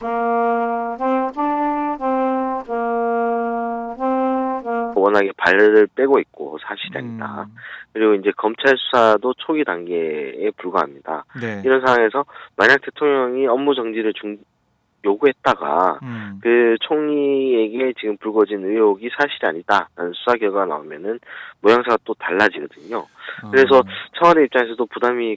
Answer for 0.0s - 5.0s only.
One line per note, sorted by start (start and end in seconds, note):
0.01 0.98 A#3
0.98 1.31 C4
1.34 1.97 D4
1.97 2.63 C4
2.66 3.96 A#3
3.96 4.62 C4
4.62 4.95 A#3